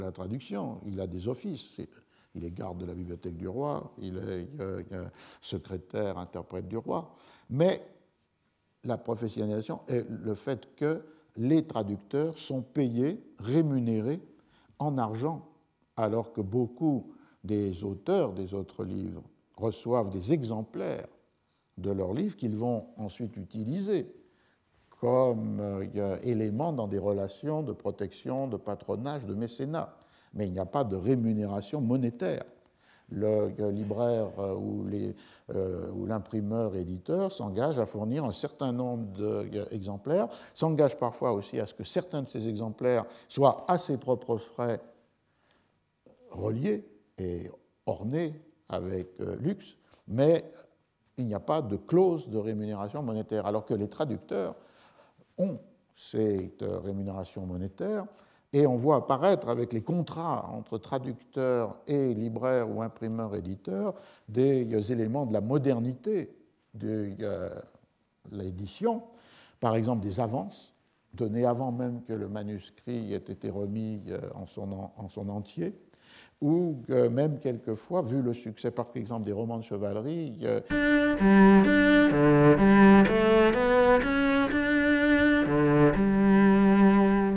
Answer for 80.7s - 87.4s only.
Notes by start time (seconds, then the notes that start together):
80.70 D4
81.19 G3
81.64 D4
82.11 D3
82.57 G3
83.07 A3
83.53 B3
84.02 C#4
84.51 D4
85.46 D3
85.95 G3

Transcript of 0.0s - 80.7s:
la traduction. Il a des offices. Il est garde de la bibliothèque du roi, il est euh, euh, secrétaire, interprète du roi. Mais la professionnalisation est le fait que les traducteurs sont payés, rémunérés en argent, alors que beaucoup des auteurs des autres livres reçoivent des exemplaires de leurs livres qu'ils vont ensuite utiliser comme euh, élément dans des relations de protection, de patronage, de mécénat. Mais il n'y a pas de rémunération monétaire. Le libraire euh, euh, ou l'imprimeur éditeur s'engage à fournir un certain nombre d'exemplaires, s'engage parfois aussi à ce que certains de ces exemplaires soient à ses propres frais reliés et ornés avec luxe, mais il n'y a pas de clause de rémunération monétaire, alors que les traducteurs ont cette rémunération monétaire, et on voit apparaître avec les contrats entre traducteurs et libraires ou imprimeurs-éditeurs des éléments de la modernité de l'édition, par exemple des avances données avant même que le manuscrit ait été remis euh, en son, en son entier, ou même quelquefois, vu le succès par exemple des romans de chevalerie,